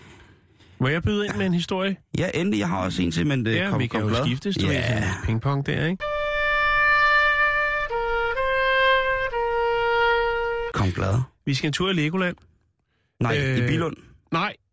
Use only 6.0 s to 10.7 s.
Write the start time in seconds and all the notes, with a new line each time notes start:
6.00 D5
7.89 A#4
8.35 C5
9.31 A#4